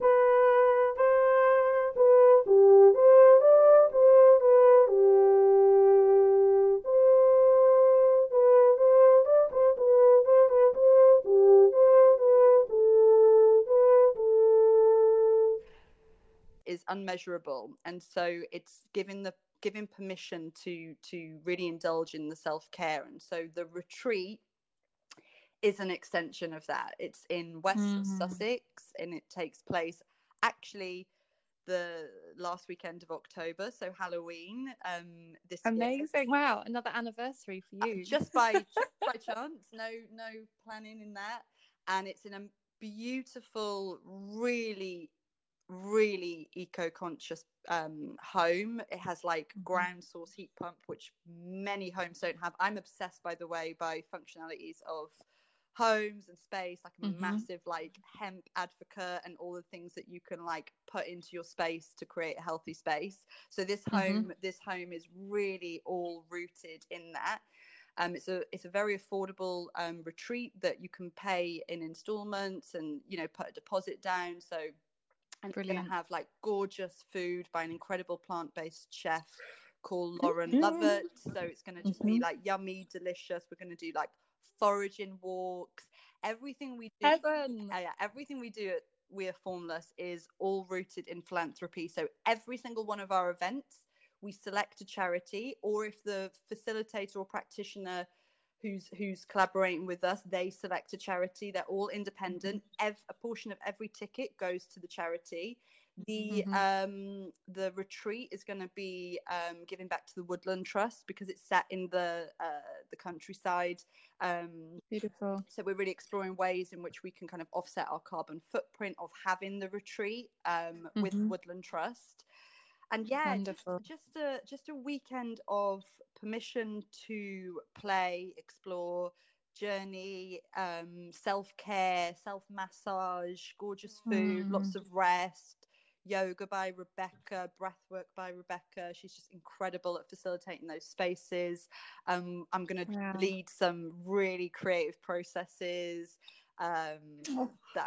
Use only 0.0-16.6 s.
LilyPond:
\new Staff \with { instrumentName = "horn" } { \time 4/4 \tempo 4 = 123 b'2 c''2 | b'4 g'4 c''4 d''4 | c''4 b'4 g'2~ | g'2 c''2~ |
c''4 b'4 c''4 d''8 c''8 | b'4 c''8 b'8 c''4 g'4 | c''4 b'4 a'2 | b'4 a'2. | }